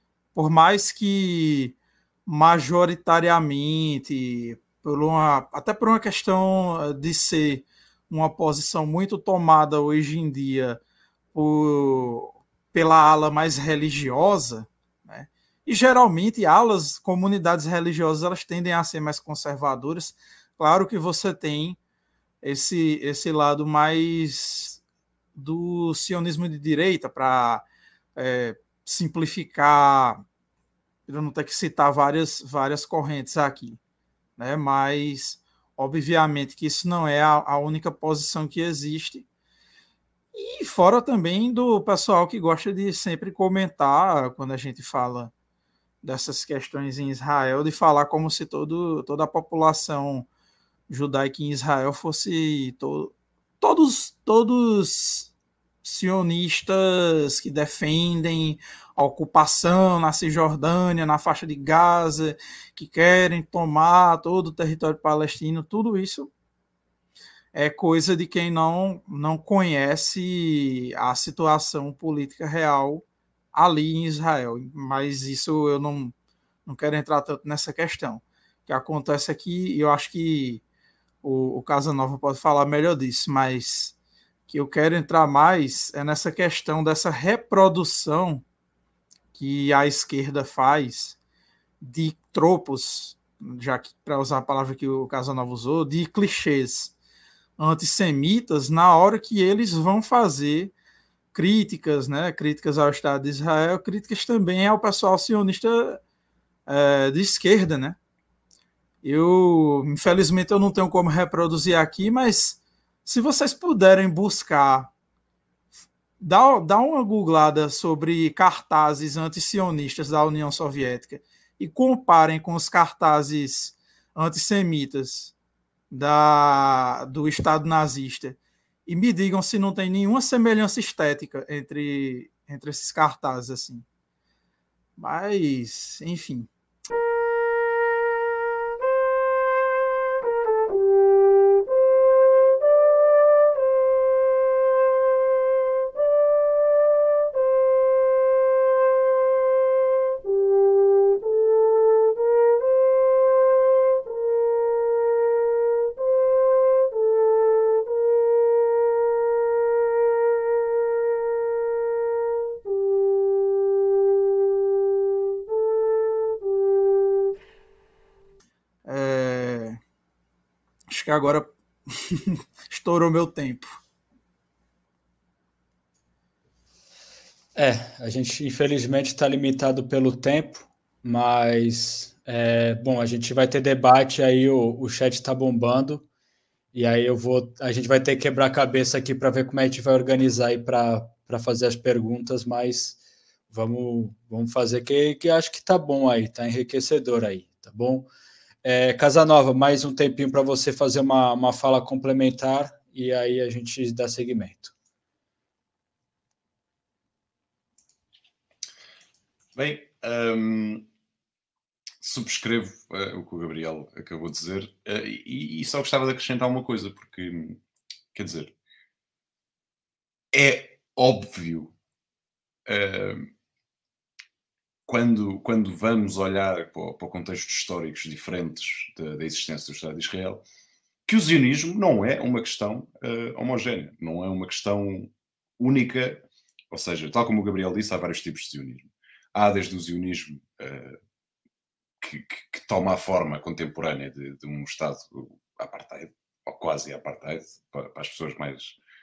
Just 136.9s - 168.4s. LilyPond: \new Staff \with { instrumentName = "horn" } { \time 4/4 \tempo 4 = 63 ais'2 c''4. ais'16 a'16 | g'4 c''4 d''4 c''4~ | c''4. d''4. c''4~ | c''2 g'4 a'4 |
ais'8 c''4. ais'2 | c''4 a'4 ais'2~ | ais'2. g'4~ | g'2 a'4 g'4 | }